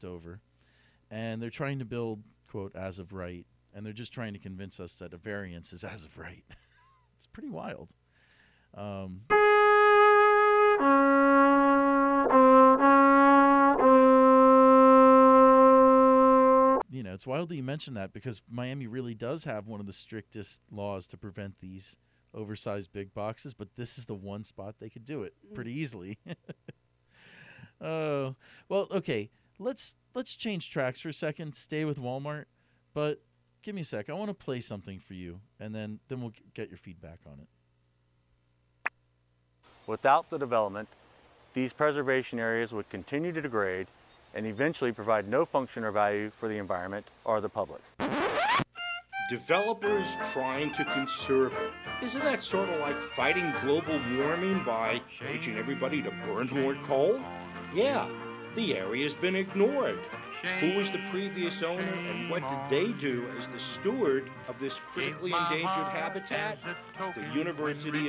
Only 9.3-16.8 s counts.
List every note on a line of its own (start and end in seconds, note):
9.30 10.79 G#4
10.79 12.29 C#4
12.31 12.78 C4
12.78 13.78 C#4
13.80 16.80 C4